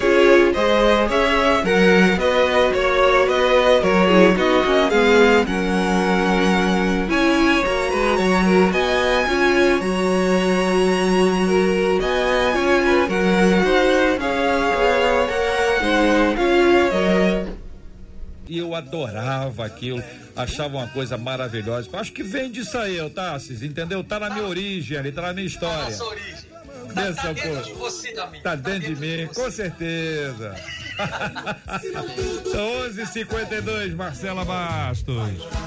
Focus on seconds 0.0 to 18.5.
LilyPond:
<<
  \new Staff \with { instrumentName = "violin" } { \time 4/4 \tempo 4 = 110 cis''4 dis''4 e''4 fis''4 | dis''4 cis''4 dis''4 cis''4 | dis''4 f''4 fis''2~ | fis''4 gis''4 ais''2 |
gis''2 ais''2~ | ais''2 gis''2 | fis''2 f''2 | fis''2 f''4 dis''4 | }
  \new Staff \with { instrumentName = "violin" } { \time 4/4 gis'4 c''4 cis''4 ais'4 | b'4 cis''4 b'4 ais'8 gis'8 | fis'4 gis'4 ais'2~ | ais'4 cis''4. b'8 cis''8 ais'8 |
dis''4 cis''2.~ | cis''4 ais'4 dis''4 cis''8 b'8 | ais'4 c''4 cis''2~ | cis''4 c''4 cis''2 | }
  \new Staff \with { instrumentName = "viola" } { \time 4/4 f'4 gis'2 ais'4 | fis'2.~ fis'8 e'8 | dis'8 cis'8 b4 cis'2~ | cis'4 e'4 fis'2~ |
fis'4 f'4 fis'2~ | fis'2. f'4 | fis'2 gis'2 | ais'4 dis'4 f'4 ais'4 | }
  \new Staff \with { instrumentName = "cello" } { \time 4/4 cis'4 gis4 cis'4 fis4 | b4 ais4 b4 fis4 | b8 ais8 gis4 fis2~ | fis4 cis'4 ais8 gis8 fis4 |
b4 cis'4 fis2~ | fis2 b4 cis'4 | fis4 dis'4 cis'4 b4 | ais4 gis4 cis'4 fis4 | }
>>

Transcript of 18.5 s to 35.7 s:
e eu adorava aquilo, achava uma coisa maravilhosa. Acho que vem disso aí, ô Tassis, entendeu? Tá na minha origem ali, tá na minha Tá na história. sua origem. Tá, Dessa tá dentro cor. de você, amigo. Tá dentro de mim, com certeza. São 11:52, Marcela Bastos.